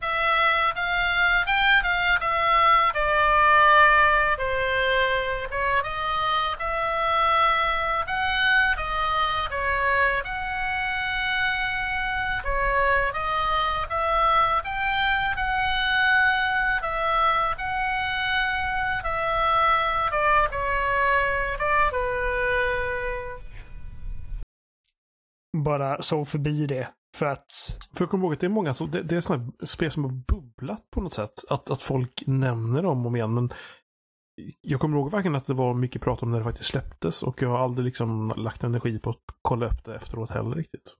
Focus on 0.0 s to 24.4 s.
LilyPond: \new Staff \with { instrumentName = "oboe" } { \time 4/4 \tempo 4 = 82 e''4 f''4 g''8 f''8 e''4 | d''2 c''4. cis''8 | dis''4 e''2 fis''4 | dis''4 cis''4 fis''2~ |
fis''4 cis''4 dis''4 e''4 | g''4 fis''2 e''4 | fis''2 e''4. d''8 | cis''4. d''8 b'2 | }